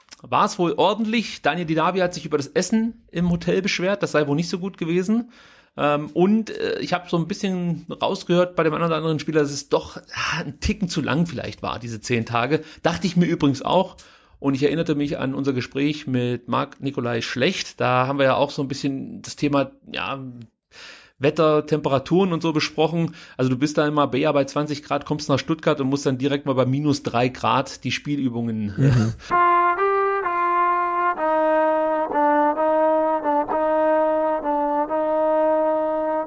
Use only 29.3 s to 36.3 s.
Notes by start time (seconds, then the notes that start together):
29.30 F4
29.77 G4
30.23 F4
31.16 D#4
32.12 D4
32.56 D#4
33.23 D4
33.51 D#4
34.42 D4
34.88 D#4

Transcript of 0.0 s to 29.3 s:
war es wohl ordentlich. Daniel Didavi hat sich über das Essen im Hotel beschwert. Das sei wohl nicht so gut gewesen. Ähm, und äh, ich habe so ein bisschen rausgehört bei dem einen oder anderen Spieler, dass es doch ah, ein Ticken zu lang vielleicht war, diese zehn Tage. Dachte ich mir übrigens auch. Und ich erinnerte mich an unser Gespräch mit Marc Nikolai Schlecht. Da haben wir ja auch so ein bisschen das Thema, ja, Wetter, Temperaturen und so besprochen. Also du bist da immer Marbella bei 20 Grad, kommst nach Stuttgart und musst dann direkt mal bei minus drei Grad die Spielübungen mhm.